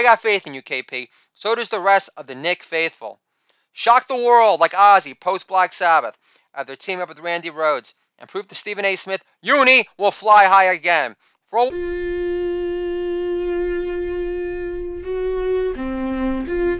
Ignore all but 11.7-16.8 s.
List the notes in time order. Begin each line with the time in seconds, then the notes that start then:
11.70 F4
15.03 F#4
15.75 C4
16.47 F4